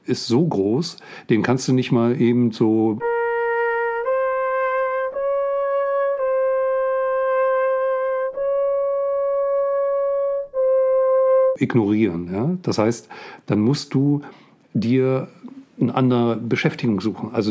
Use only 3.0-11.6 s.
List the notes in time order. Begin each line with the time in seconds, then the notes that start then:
3.00 A#4
4.04 C5
5.12 C#5
6.18 C5
8.33 C#5
10.53 C5